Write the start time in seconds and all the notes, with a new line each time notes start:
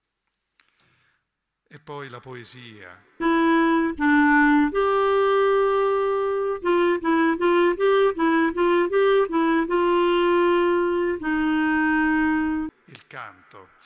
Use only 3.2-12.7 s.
3.20 E4
3.98 D4
4.71 G4
6.62 F4
7.00 E4
7.37 F4
7.76 G4
8.14 E4
8.53 F4
8.89 G4
9.28 E4
9.67 F4
11.19 D#4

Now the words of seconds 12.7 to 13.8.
il canto.